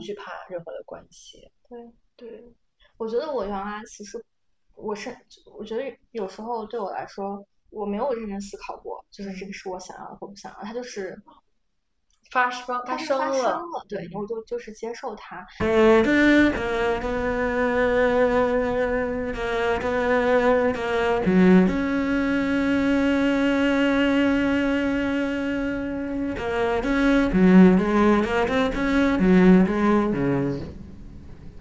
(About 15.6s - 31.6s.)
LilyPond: \new Staff \with { instrumentName = "cello" } { \time 4/4 \tempo 4 = 128 a4 d'4 ais4 b4~ | b1 | ais4 b2 ais4 | fis4 cis'2.~ |
cis'1~ | cis'2. ais4 | cis'4 fis4 gis4 ais8 c'8 | cis'4 fis4 gis4 cis4 | }